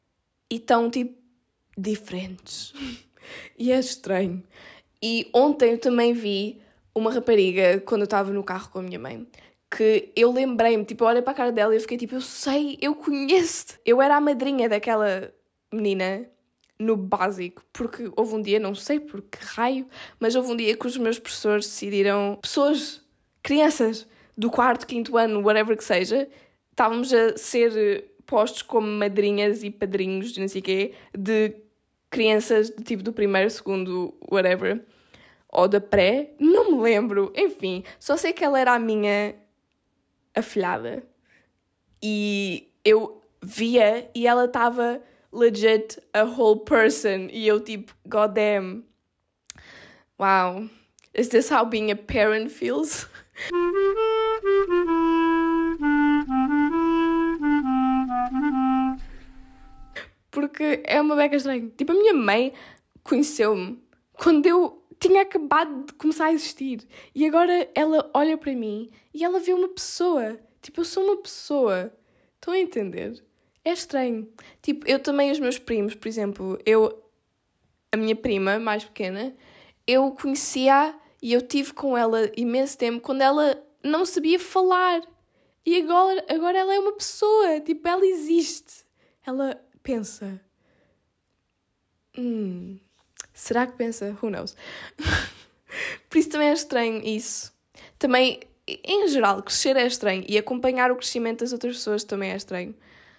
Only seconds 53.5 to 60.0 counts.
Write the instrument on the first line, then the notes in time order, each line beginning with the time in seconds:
clarinet
53.50 F4
53.72 G4
53.93 A4
54.42 G4
54.67 F4
54.84 E4
55.78 D4
56.26 C4
56.47 D4
56.69 E4
57.38 D4
57.61 C4
58.05 B3
58.30 C4
58.40 D4
58.50 C4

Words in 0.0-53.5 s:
e estão tipo diferentes. e é estranho. E ontem eu também vi uma rapariga quando eu estava no carro com a minha mãe que eu lembrei-me, tipo, eu olhei para a cara dela e eu fiquei tipo, eu sei, eu conheço-te. Eu era a madrinha daquela menina no básico, porque houve um dia, não sei por que raio, mas houve um dia que os meus professores decidiram, pessoas, crianças, do quarto, quinto ano, whatever que seja, estávamos a ser postos como madrinhas e padrinhos, não sei quê, de crianças de tipo do primeiro, segundo, whatever, ou da pré, não me lembro, enfim, só sei que ela era a minha afilhada. E eu via e ela estava legit a whole person. E eu tipo, god damn, wow, is this how being a parent feels?